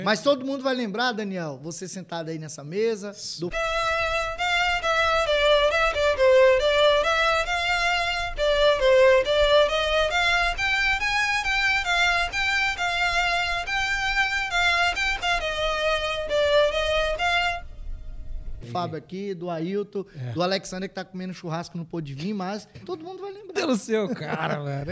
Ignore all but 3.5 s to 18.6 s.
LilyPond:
\new Staff \with { instrumentName = "violin" } { \time 4/4 \tempo 4 = 136 e''2 f''4 e''4 | d''4 e''8 d''8 c''4 d''4 | e''4 f''2 d''4 | c''4 d''4 dis''4 f''4 |
g''4 gis''4 g''4 f''4 | g''4 f''2 g''4~ | g''4 f''4 g''8 f''8 dis''4~ | dis''4 d''4 dis''4 f''4 | }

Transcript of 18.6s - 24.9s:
Fábio aqui, do Ailton, é. do Alexander que tá comendo churrasco, não pôde vir, mas todo mundo vai lembrar. Pelo seu cara, velho.